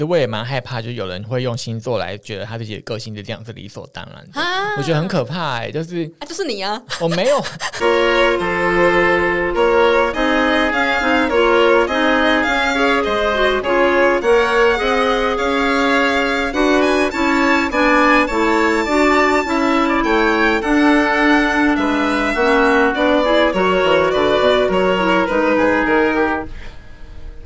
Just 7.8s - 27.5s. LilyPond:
<<
  \new Staff \with { instrumentName = "violin" } { \time 4/4 \tempo 4 = 103 cis''4 c''2 cis''4 | dis''4 f''4 cis''4 dis''4 | f''4 dis''4 cis''4 fis''4~ | fis''4 f''2 fis''8 gis''8 |
a''4 gis''4 a''2~ | a''4 g''4 fis''2 | e''2 d''4 cis''4 | d''4 cis''4 b'4 ais'4 | }
  \new Staff \with { instrumentName = "oboe" } { \time 4/4 ais'4 a'2 ais'4 | gis'2 ais'4 gis'4~ | gis'8 cis''8 c''4 gis'4 cis''4 | dis''4 cis''2 b'4 |
cis''4 d''4 cis''4 d''4 | e''8. d''16 cis''4 a'2 | b'4 fis'4. gis'8 ais'4 | b'4 ais'4. gis'4 g'8 | }
  \new Staff \with { instrumentName = "clarinet" } { \time 4/4 f'1 | dis'4 cis'8 dis'8 f'4 dis'4 | cis'8 gis'4 fis'8 f'4 ais'4 | gis'2. fis'4 |
e'4 d'4 e'4 fis'4 | e'2 d'2~ | d'4 cis'4 d'8 e'8 fis'4~ | fis'4. e'8 dis'2 | }
  \new Staff \with { instrumentName = "bassoon" } { \time 4/4 ais4 f2 ais4 | c'4 cis'8 c'8 ais4 c'4 | cis'4 gis4 cis4 ais4 | c'4 cis'2 d'4 |
cis'4 b4 a4 d'4 | cis'4 a4 d'2 | gis4 ais4 b4 fis8 e8 | d8 b,8 fis4 gis8 gis,8 dis4 | }
>>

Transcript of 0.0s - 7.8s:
实我也蛮害怕，就有人会用星座来觉得他自己的个性就这样是理所当然的，啊我觉得很可怕哎、就是啊，就是你啊，我没有，